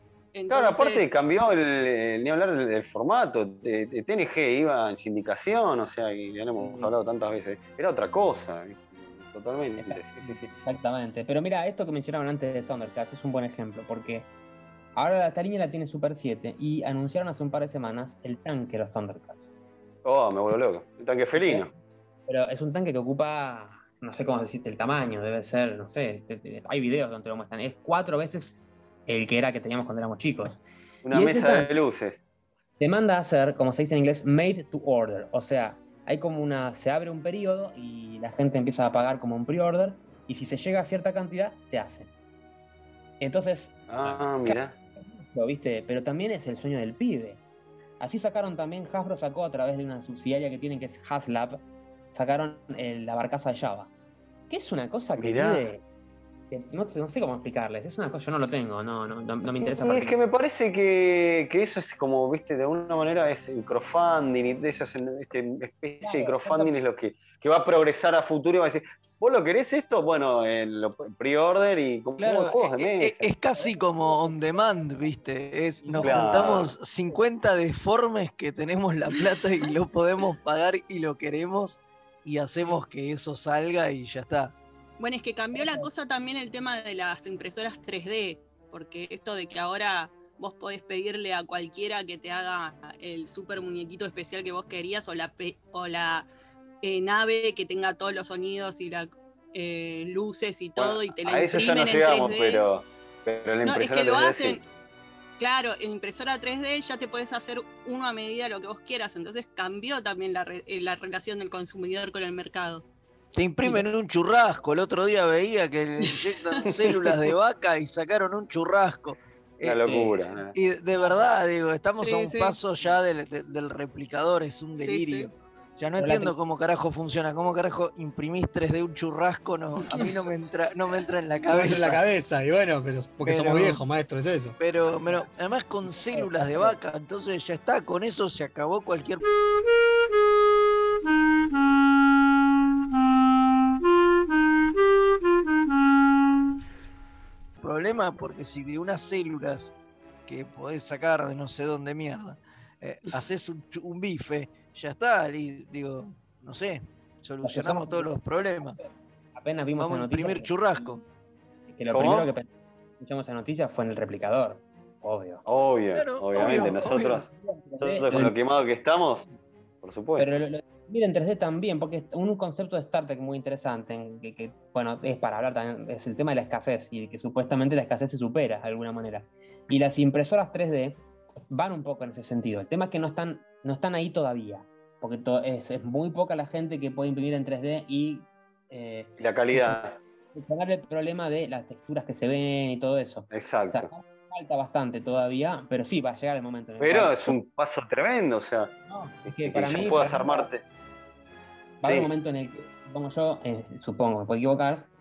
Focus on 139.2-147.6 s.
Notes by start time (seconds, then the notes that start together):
139.20 G#4
139.63 A#4
140.09 G#4
141.01 D#4
141.50 C#4
142.89 C4
143.80 F4
144.25 D#4
144.73 G4
145.20 F4
145.43 D#4
145.65 C#4